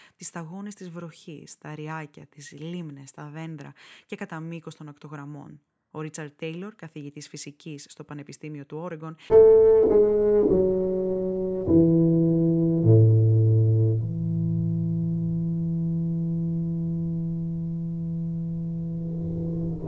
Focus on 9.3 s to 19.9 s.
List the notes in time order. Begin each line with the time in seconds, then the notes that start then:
9.30 A3
9.88 G#3
10.49 F#3
11.67 E3
12.83 A2
14.00 E3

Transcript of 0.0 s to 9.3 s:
τις σταγόνες της βροχής, τα ριάκια, τις λίμνες, τα δέντρα και κατά μήκος των ακτογραμμών. Ο Ρίτσαρντ Τέιλορ, καθηγητής φυσικής στο Πανεπιστήμιο του Όρεγκον,